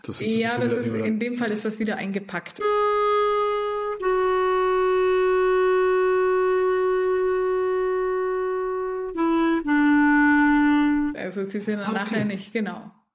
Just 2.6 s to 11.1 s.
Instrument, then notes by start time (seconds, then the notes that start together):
clarinet
2.60 G#4
4.00 F#4
9.15 E4
9.64 D4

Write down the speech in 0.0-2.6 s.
Das ja, das ist, in dem Fall ist das wieder eingepackt.